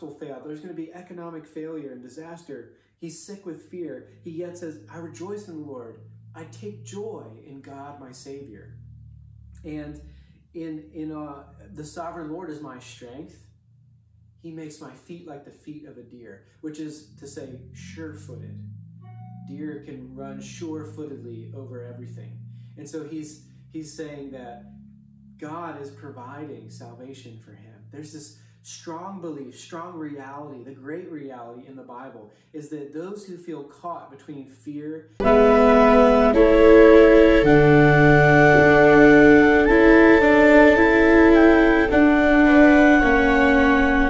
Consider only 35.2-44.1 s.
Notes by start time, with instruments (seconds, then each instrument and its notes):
35.20 tuba G#3, viola B3 B4, clarinet E5
36.34 tuba A3, viola E4 A4, clarinet C#5
37.42 tuba D3, viola D4, clarinet F#5
38.57 tuba D4
39.64 tuba C#4, viola E4, clarinet A5
40.21 viola D4
40.76 viola E4
41.34 clarinet G5
41.90 viola D4, tuba D4, clarinet F#5
42.45 viola B4
43.00 tuba A#3, viola C#4 C#5